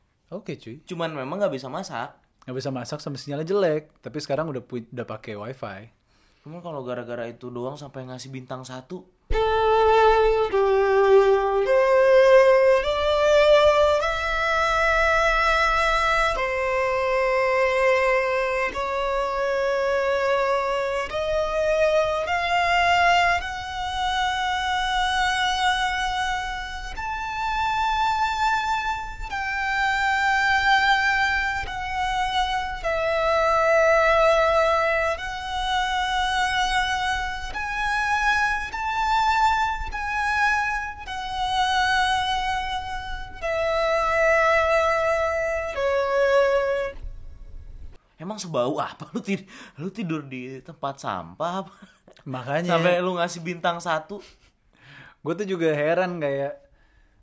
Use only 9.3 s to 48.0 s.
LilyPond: \new Staff \with { instrumentName = "violin" } { \time 4/4 \tempo 4 = 51 a'4 g'4 c''4 d''4 | e''2 c''2 | cis''2 dis''4 f''4 | fis''2. a''4~ |
a''4 g''2 fis''4 | e''2 fis''2 | gis''4 a''4 gis''4 fis''4~ | fis''4 e''2 cis''4 | }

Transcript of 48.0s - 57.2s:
emang sebau apa lu tidur lu tidur di tempat sampah apa? Makanya sampai lu ngasih bintang satu? gue tuh juga heran kayak